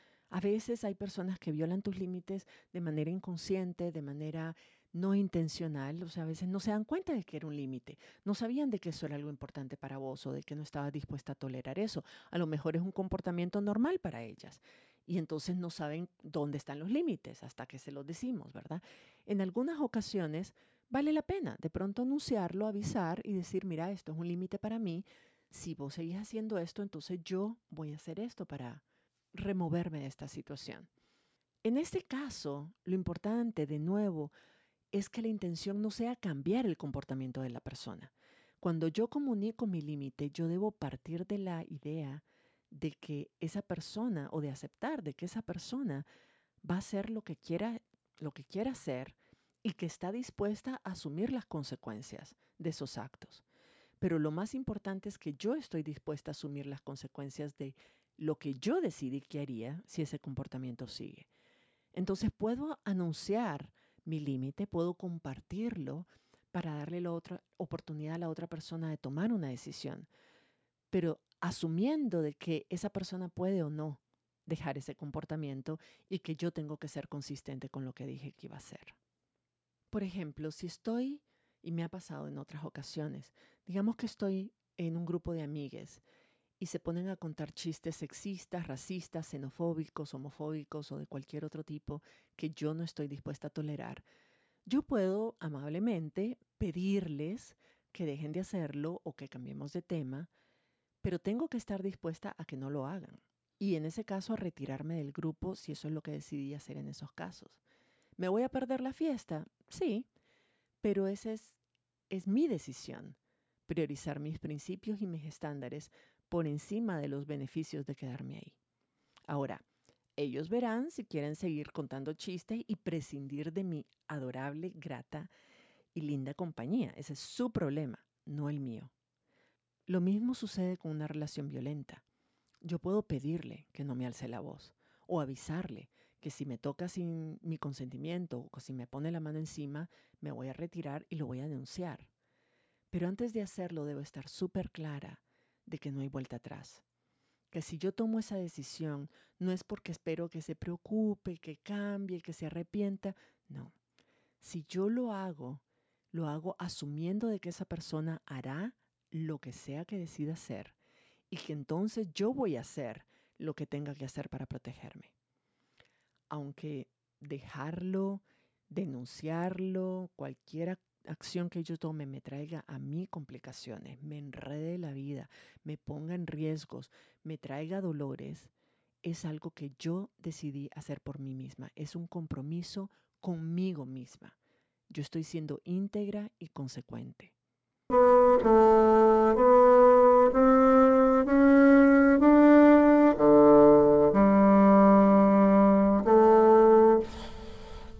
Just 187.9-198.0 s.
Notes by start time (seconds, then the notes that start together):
187.90 B3
188.43 A3
189.35 B3
190.33 C4
191.25 C#4
192.19 D4
193.17 D3
194.13 G3
196.04 A3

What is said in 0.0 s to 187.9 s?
A veces hay personas que violan tus límites de manera inconsciente, de manera no intencional, o sea, a veces no se dan cuenta de que era un límite, no sabían de que eso era algo importante para vos o de que no estabas dispuesta a tolerar eso. A lo mejor es un comportamiento normal para ellas y entonces no saben dónde están los límites hasta que se los decimos, ¿verdad? En algunas ocasiones vale la pena de pronto anunciarlo, avisar y decir, mira, esto es un límite para mí. Si vos seguís haciendo esto, entonces yo voy a hacer esto para removerme de esta situación. En este caso, lo importante, de nuevo, es que la intención no sea cambiar el comportamiento de la persona. Cuando yo comunico mi límite, yo debo partir de la idea de que esa persona o de aceptar de que esa persona va a hacer lo que quiera, lo que quiera hacer y que está dispuesta a asumir las consecuencias de esos actos. Pero lo más importante es que yo estoy dispuesta a asumir las consecuencias de lo que yo decidí que haría si ese comportamiento sigue. Entonces puedo anunciar mi límite, puedo compartirlo para darle la otra oportunidad a la otra persona de tomar una decisión, pero asumiendo de que esa persona puede o no dejar ese comportamiento y que yo tengo que ser consistente con lo que dije que iba a hacer. Por ejemplo, si estoy, y me ha pasado en otras ocasiones, digamos que estoy en un grupo de amigues y se ponen a contar chistes sexistas, racistas, xenofóbicos, homofóbicos o de cualquier otro tipo que yo no estoy dispuesta a tolerar, yo puedo amablemente pedirles que dejen de hacerlo o que cambiemos de tema, pero tengo que estar dispuesta a que no lo hagan. Y en ese caso a retirarme del grupo si eso es lo que decidí hacer en esos casos. ¿Me voy a perder la fiesta? Sí, pero esa es, es mi decisión, priorizar mis principios y mis estándares por encima de los beneficios de quedarme ahí. Ahora, ellos verán si quieren seguir contando chistes y prescindir de mi adorable, grata y linda compañía. Ese es su problema, no el mío. Lo mismo sucede con una relación violenta. Yo puedo pedirle que no me alce la voz o avisarle que si me toca sin mi consentimiento o si me pone la mano encima, me voy a retirar y lo voy a denunciar. Pero antes de hacerlo debo estar súper clara de que no hay vuelta atrás. Que si yo tomo esa decisión no es porque espero que se preocupe, que cambie, que se arrepienta. No. Si yo lo hago, lo hago asumiendo de que esa persona hará lo que sea que decida hacer y que entonces yo voy a hacer lo que tenga que hacer para protegerme. Aunque dejarlo, denunciarlo, cualquier acción que yo tome me traiga a mí complicaciones, me enrede la vida, me ponga en riesgos, me traiga dolores, es algo que yo decidí hacer por mí misma. Es un compromiso conmigo misma. Yo estoy siendo íntegra y consecuente.